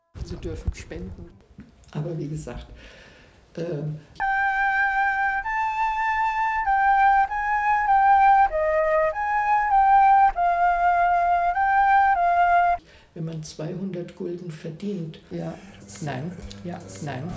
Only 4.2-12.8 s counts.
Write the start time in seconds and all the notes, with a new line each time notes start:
4.20 G5
5.43 A5
6.65 G5
7.29 G#5
7.87 G5
8.50 D#5
9.12 G#5
9.70 G5
10.35 F5
11.54 G5
12.15 F5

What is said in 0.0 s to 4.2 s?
Sie dürfen spenden. Aber wie gesagt, äh,